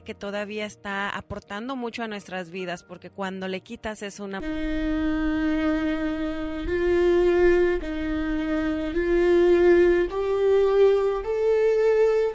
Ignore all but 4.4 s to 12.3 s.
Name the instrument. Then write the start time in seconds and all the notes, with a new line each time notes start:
viola
4.40 D#4
6.67 F4
7.81 D#4
8.94 F4
10.10 G4
11.24 A4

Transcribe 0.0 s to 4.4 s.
que todavía está aportando mucho a nuestras vidas, porque cuando le quitas eso a una